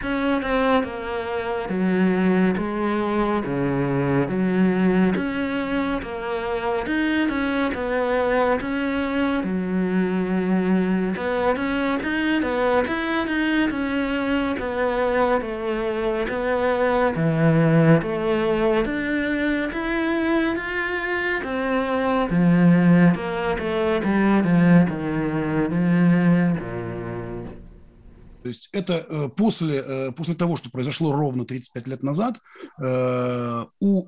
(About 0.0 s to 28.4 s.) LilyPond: \new Staff \with { instrumentName = "cello" } { \time 4/4 \tempo 4 = 70 cis'8 c'8 ais4 fis4 gis4 | cis4 fis4 cis'4 ais4 | dis'8 cis'8 b4 cis'4 fis4~ | fis4 b8 cis'8 dis'8 b8 e'8 dis'8 |
cis'4 b4 a4 b4 | e4 a4 d'4 e'4 | f'4 c'4 f4 ais8 a8 | g8 f8 dis4 f4 ais,4 | }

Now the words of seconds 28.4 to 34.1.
есть это э, после, э, после того, что произошло ровно 35 лет назад, э, у